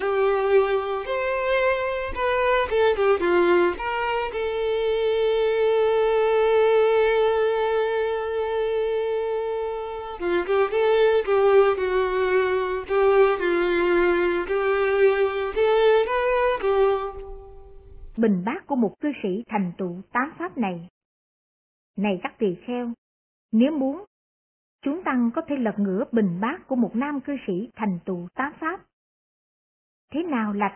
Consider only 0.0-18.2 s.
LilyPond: \new Staff \with { instrumentName = "violin" } { \time 4/4 \tempo 4 = 112 g'2 c''2 | b'4 a'8 g'8 f'4 ais'4 | a'1~ | a'1~ |
a'2. f'8 g'8 | a'4 g'4 fis'2 | g'4 f'2 g'4~ | g'4 a'4 b'4 g'4 | }